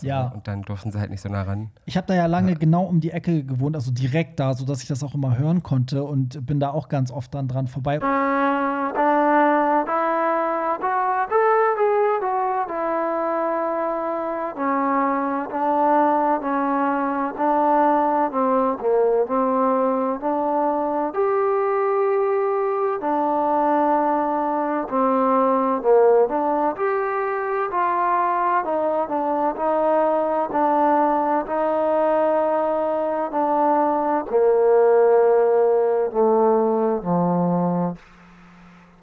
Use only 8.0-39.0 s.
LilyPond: \new Staff \with { instrumentName = "trombone" } { \time 4/4 \tempo 4 = 64 cis'4 d'4 e'4 fis'8 a'8 | gis'8 fis'8 e'2 cis'4 | d'4 cis'4 d'4 c'8 ais8 | c'4 d'4 g'2 |
d'2 c'4 ais8 d'8 | g'4 f'4 dis'8 d'8 dis'4 | d'4 dis'2 d'4 | ais2 a4 f4 | }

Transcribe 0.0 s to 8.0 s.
So. Ja. Und dann durften sie halt nicht so nah ran. Ich habe da ja lange genau um die Ecke gewohnt, also direkt da, sodass ich das auch immer hören konnte und bin da auch ganz oft dann dran vorbei.